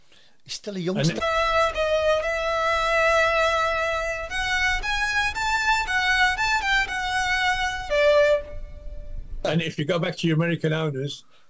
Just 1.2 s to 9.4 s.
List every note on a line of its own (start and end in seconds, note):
1.20 1.72 E5
1.74 2.22 D#5
2.22 4.29 E5
4.29 4.81 F#5
4.82 5.34 G#5
5.34 5.86 A5
5.87 6.36 F#5
6.36 6.61 A5
6.61 6.87 G5
6.87 7.89 F#5
7.89 8.41 D5